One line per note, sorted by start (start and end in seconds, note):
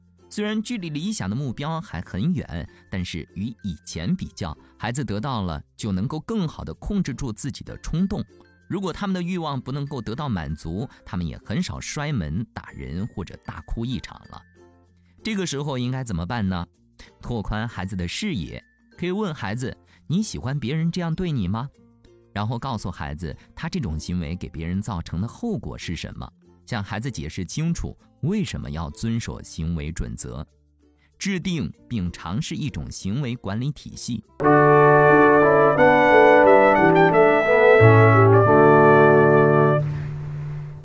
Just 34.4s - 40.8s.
34.40 35.07 D3
34.40 35.42 F#4
34.40 35.74 A4
34.40 35.77 D5
35.09 35.42 D4
35.42 35.76 C#4
35.42 35.75 E4
35.74 36.10 B3
35.74 37.44 D4
35.74 36.76 B4
35.74 36.45 F#5
36.10 36.43 A3
36.43 36.77 G3
36.43 36.74 E5
36.74 37.10 E3
36.74 37.12 G4
36.74 36.91 F#5
36.94 37.11 G5
37.10 37.77 A3
37.10 38.13 A4
37.10 38.30 E5
37.45 37.78 B3
37.79 38.45 A2
37.79 38.44 C#4
38.13 38.46 G4
38.32 39.84 D5
38.44 39.79 D3
38.44 39.79 A3
38.44 39.81 F#4